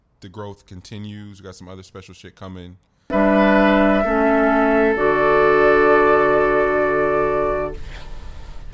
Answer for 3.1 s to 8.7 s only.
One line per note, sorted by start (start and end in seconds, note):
3.10 4.03 G3
3.10 4.03 D4
3.10 4.03 B4
3.10 4.95 E5
4.03 4.96 A3
4.03 4.96 C#4
4.03 7.73 A4
4.96 7.72 D3
4.96 7.73 F#4
4.96 7.73 D5